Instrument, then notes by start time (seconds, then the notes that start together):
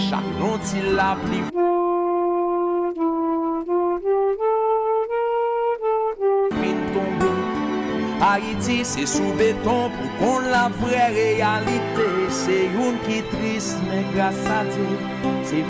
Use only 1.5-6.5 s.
saxophone
1.50 F4
2.93 E4
3.63 F4
4.00 G4
4.35 A4
5.06 A#4
5.78 A4
6.16 G4